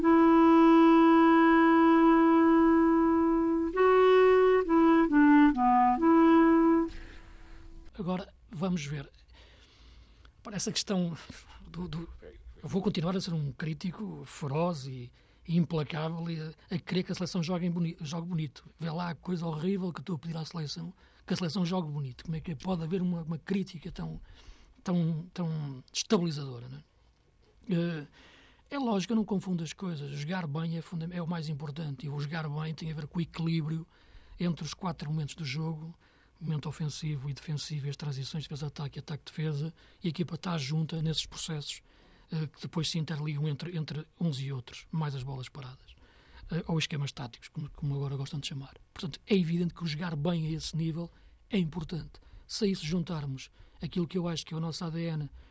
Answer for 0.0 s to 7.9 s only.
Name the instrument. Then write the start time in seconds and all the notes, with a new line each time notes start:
clarinet
0.00 E4
3.73 F#4
4.64 E4
5.08 D4
5.52 B3
5.97 E4